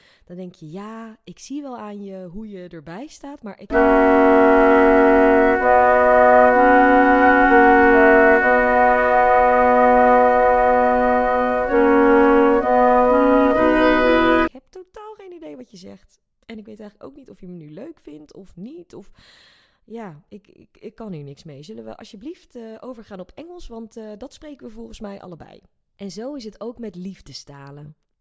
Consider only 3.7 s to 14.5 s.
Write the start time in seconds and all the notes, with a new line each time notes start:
3.70 A#3 C#4 F#4 E5
5.58 B3 D#5
6.50 C#4 F#5
7.48 A#3
7.92 E5
8.40 B3 D#5
11.67 A#3 C#4 C#5
12.60 B3 D#5
13.07 C#4
13.54 B2 D#4 B4
14.02 E4